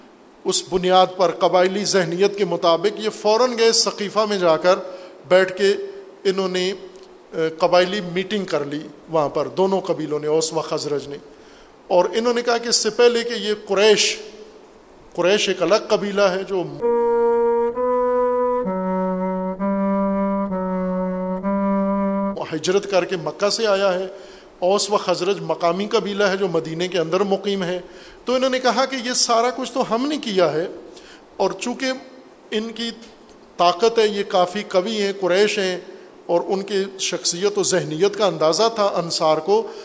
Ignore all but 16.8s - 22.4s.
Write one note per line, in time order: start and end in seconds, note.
16.80 17.72 A#3
17.73 18.64 B3
18.64 19.56 F#3
19.58 20.49 G3
20.49 21.41 F#3
21.42 22.34 G3